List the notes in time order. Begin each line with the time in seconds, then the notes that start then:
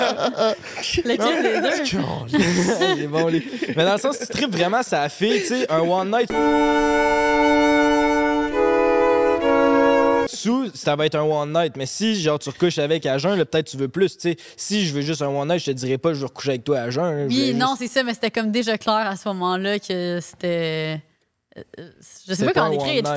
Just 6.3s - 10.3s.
6.30 D4 A4 F#5
8.49 E4 G#4 B4
9.38 C#4 A#4 C#5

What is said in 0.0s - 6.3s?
Lequel des deux? Il est bon, lui. Mais dans le sens, si tu tripes vraiment sa fille, tu sais, un one night